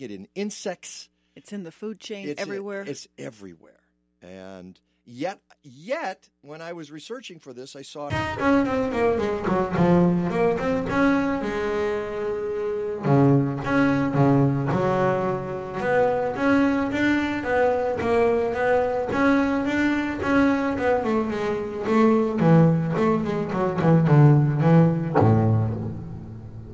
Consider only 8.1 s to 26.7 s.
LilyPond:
\new Staff \with { instrumentName = "double bass" } { \time 4/4 \tempo 4 = 109 dis'8 cis'8 c'8 ais8 gis8 fis8 f4 | ais8 c'8 cis'4 gis2~ | gis4 cis4 cis'4 cis4 | fis2 b4 cis'4 |
d'4 b4 ais4 b4 | cis'4 d'4 cis'4 b8 a8 | gis4 a4 e4 a8 gis8 | fis8 e8 d4 e4 a,4 | }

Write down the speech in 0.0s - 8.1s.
it in insects. It's in the food chain It's everywhere. It's everywhere, and yet yet when I was researching for this, I saw